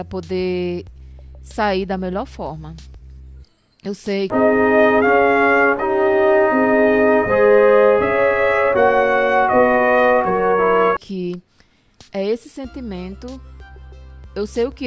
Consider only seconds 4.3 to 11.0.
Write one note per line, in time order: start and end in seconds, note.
4.30 5.04 C4
4.30 5.03 D#4
4.30 5.77 G#4
4.30 5.01 D#5
5.01 5.77 C#4
5.01 6.51 C#4
5.01 5.75 F5
5.77 7.28 D#4
5.77 6.51 G4
5.77 8.00 D#5
6.51 7.25 C4
6.51 7.26 G#4
7.25 7.99 G#3
7.25 8.74 G#4
7.25 7.99 C5
7.99 8.74 C#4
7.99 9.47 C#5
7.99 8.74 E5
8.74 9.48 A#3
8.74 10.58 F#4
8.74 9.48 F#5
9.48 10.24 B3
9.48 10.23 B4
9.48 10.22 D#5
10.23 10.97 F#3
10.23 10.97 A#4
10.23 10.97 C#5
10.58 10.95 E4